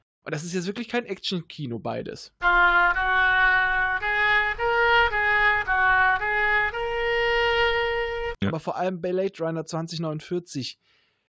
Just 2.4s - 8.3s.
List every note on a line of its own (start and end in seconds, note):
2.41 2.94 F4
2.94 4.00 F#4
4.00 4.54 G#4
4.58 5.10 A#4
5.10 5.64 G#4
5.66 6.19 F#4
6.19 6.72 G#4
6.72 8.34 A#4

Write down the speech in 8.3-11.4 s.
Ja. Aber vor allem Blade Runner 2049